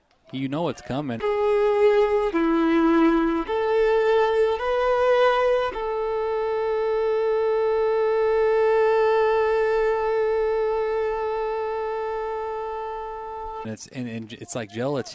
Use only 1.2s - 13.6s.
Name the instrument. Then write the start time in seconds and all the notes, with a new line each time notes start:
violin
1.20 G#4
2.33 E4
3.46 A4
4.59 B4
5.73 A4